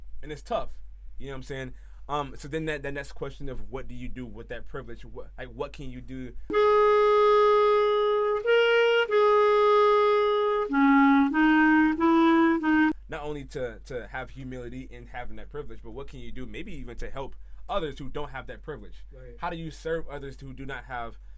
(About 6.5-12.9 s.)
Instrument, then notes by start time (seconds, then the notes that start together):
clarinet
6.50 G#4
8.44 A#4
9.08 G#4
10.68 C#4
11.30 D#4
11.97 E4
12.59 D#4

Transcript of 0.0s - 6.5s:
and it's tough. You know what I'm saying? Um, so then that the next question of what do you do with that privilege? What like what can you do